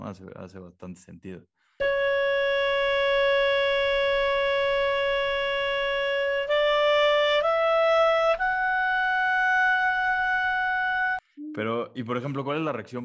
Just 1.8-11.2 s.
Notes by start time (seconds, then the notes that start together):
1.80 C#5
6.48 D5
7.42 E5
8.38 F#5